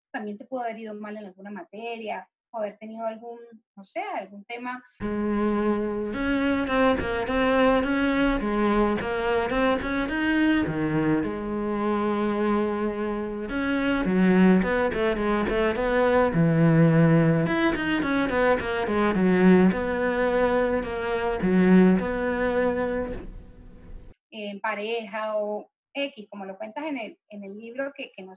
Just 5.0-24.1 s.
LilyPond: \new Staff \with { instrumentName = "cello" } { \time 4/4 \tempo 4 = 106 gis2 cis'4 c'8 ais8 | c'4 cis'4 gis4 ais4 | c'8 cis'8 dis'4 dis4 gis4~ | gis2. cis'4 |
fis4 b8 a8 gis8 a8 b4 | e2 e'8 dis'8 cis'8 b8 | ais8 gis8 fis4 b2 | ais4 fis4 b2 | }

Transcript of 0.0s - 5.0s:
también te pudo haber ido mal en alguna materia, o haber tenido algún, no sé, algún tema